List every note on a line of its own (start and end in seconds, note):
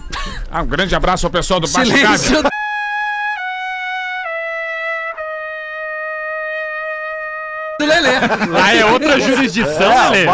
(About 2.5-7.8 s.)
2.50 3.36 G#5
3.36 4.24 F#5
4.24 5.13 E5
5.16 7.79 D#5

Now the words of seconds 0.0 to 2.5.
Ah, um grande abraço ao pessoal do Baixo Silêncio Gávea.